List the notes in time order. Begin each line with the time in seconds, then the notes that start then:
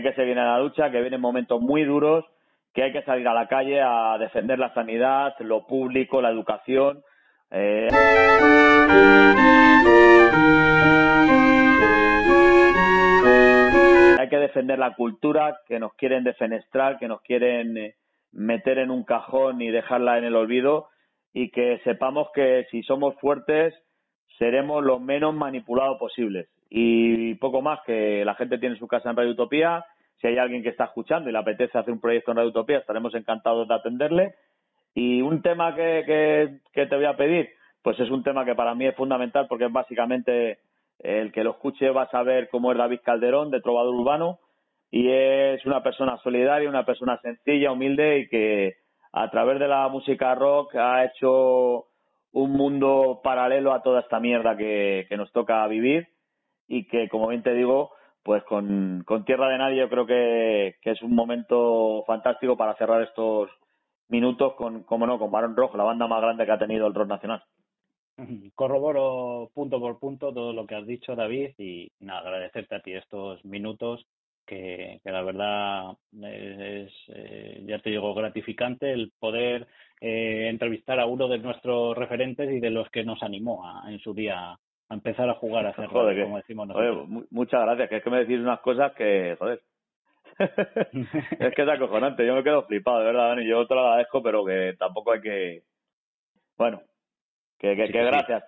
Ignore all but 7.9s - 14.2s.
7.90 C#4 A4 E5 A5
8.15 G5
8.27 A5
8.38 D4 D5 F#5
8.86 G3 D4 A#4 G5
9.33 C4 D#4 C5 A5
9.81 A#3 F4 D5 A#5
10.18 G5
10.31 D#3 D#4 A#4
10.80 D#4
11.27 C4 C5
11.79 G#3 G#5
12.24 C#4 F4 C#5
12.72 F#3 F#4 A#5
13.21 B3 D#5 G#5
13.72 C#4 F4 C#5
13.94 B4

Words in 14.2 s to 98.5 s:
hay que defender la cultura que nos quieren defenestrar, que nos quieren eh, meter en un cajón y dejarla en el olvido y que sepamos que si somos fuertes seremos lo menos manipulados posibles. Y poco más, que la gente tiene su casa en Radio Utopía. Si hay alguien que está escuchando y le apetece hacer un proyecto en Radio Utopía, estaremos encantados de atenderle. Y un tema que, que, que te voy a pedir, pues es un tema que para mí es fundamental porque es básicamente el que lo escuche va a saber cómo es David Calderón de Trovador Urbano y es una persona solidaria, una persona sencilla, humilde y que a través de la música rock ha hecho un mundo paralelo a toda esta mierda que, nos toca vivir y que, como bien te digo, pues con, con Tierra de Nadie yo creo que, que, es un momento fantástico para cerrar estos minutos con, como no, con Barón Rojo, la banda más grande que ha tenido el rock nacional. Corroboro punto por punto todo lo que has dicho, David, y nada, agradecerte a ti estos minutos que, que la verdad es, eh, ya te digo, gratificante el poder eh, entrevistar a uno de nuestros referentes y de los que nos animó a, en su día a empezar a jugar a hacer joder, como decimos nosotros. Joder, muchas gracias, que es que me decís unas cosas que, joder. es que es acojonante, yo me quedo flipado, de verdad, Dani, yo te lo agradezco, pero que tampoco hay que... Bueno, que, que, sí, que gracias,